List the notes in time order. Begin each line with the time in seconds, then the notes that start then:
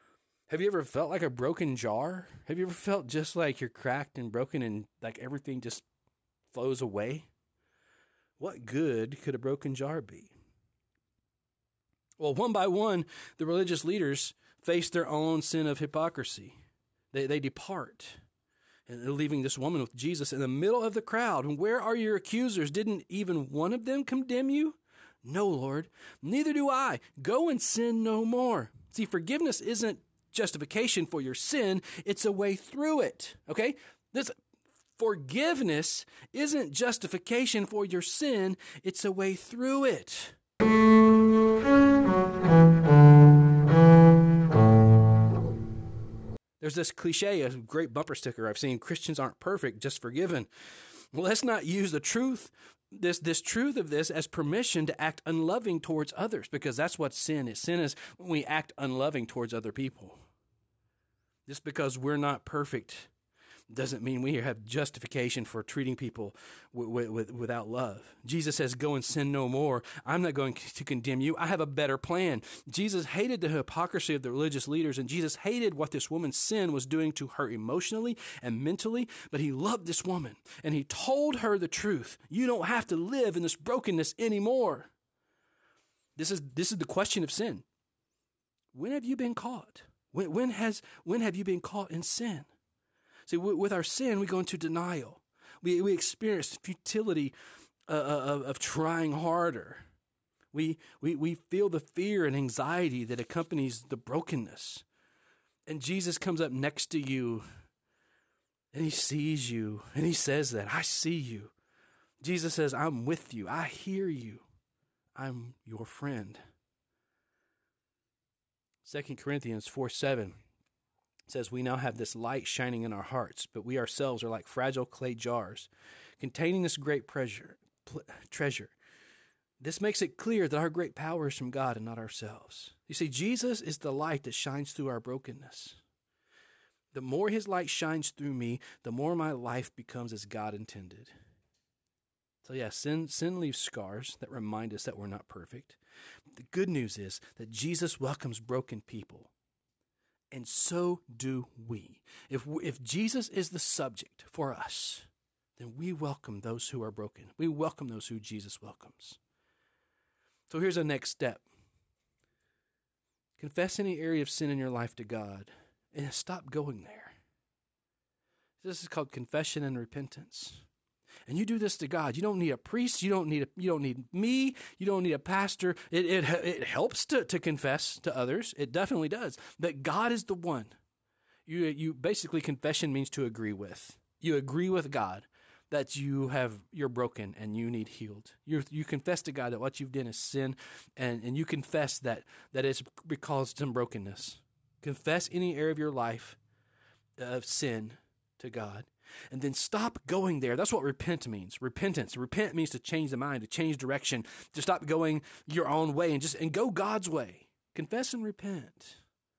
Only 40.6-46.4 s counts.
40.60 A3
41.63 C#4
42.04 F#3
42.46 E3
42.86 D3
43.70 E3
44.53 A2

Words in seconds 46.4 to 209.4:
There's this cliche, a great bumper sticker I've seen Christians aren't perfect, just forgiven. Let's not use the truth, this, this truth of this as permission to act unloving towards others, because that's what sin is. Sin is when we act unloving towards other people. Just because we're not perfect doesn't mean we have justification for treating people w- w- without love. Jesus says, Go and sin no more. I'm not going to condemn you. I have a better plan. Jesus hated the hypocrisy of the religious leaders, and Jesus hated what this woman's sin was doing to her emotionally and mentally, but he loved this woman, and he told her the truth. You don't have to live in this brokenness anymore. This is, this is the question of sin. When have you been caught? When, when, has, when have you been caught in sin? See, with our sin, we go into denial. We, we experience futility uh, uh, of, of trying harder. We, we, we feel the fear and anxiety that accompanies the brokenness. And Jesus comes up next to you and he sees you and he says that, I see you. Jesus says, I'm with you. I hear you. I'm your friend. 2 Corinthians 4 7 says, We now have this light shining in our hearts, but we ourselves are like fragile clay jars containing this great treasure. treasure. This makes it clear that our great power is from God and not ourselves. You see, Jesus is the light that shines through our brokenness. The more his light shines through me, the more my life becomes as God intended. So, yeah, sin, sin leaves scars that remind us that we're not perfect. The good news is that Jesus welcomes broken people and so do we. If, if Jesus is the subject for us, then we welcome those who are broken. We welcome those who Jesus welcomes. So here's a next step confess any area of sin in your life to God and stop going there. This is called confession and repentance. And you do this to God. You don't need a priest. You don't need a, you don't need me. You don't need a pastor. It, it, it helps to, to confess to others. It definitely does. That God is the one. You, you basically confession means to agree with. You agree with God that you have you're broken and you need healed. You you confess to God that what you've done is sin, and, and you confess that that it's because some brokenness. Confess any area of your life of sin to God and then stop going there. That's what repent means. Repentance. Repent means to change the mind, to change direction, to stop going your own way and just and go God's way. Confess and repent.